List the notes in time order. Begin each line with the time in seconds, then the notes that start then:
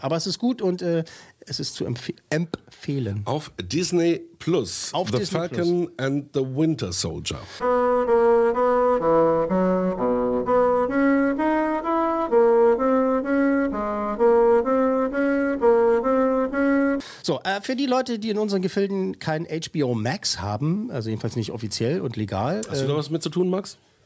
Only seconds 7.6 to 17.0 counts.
7.60 B3
8.06 A#3
8.53 B3
8.99 E3
9.48 F#3
9.97 B2
10.45 B3
10.87 C#4
11.37 D#4
11.83 E4
12.30 A#3
12.77 C4
13.22 C#4
13.71 G#3
14.17 A#3
14.63 C4
15.10 C#4
15.60 A#3
16.02 C4
16.51 C#4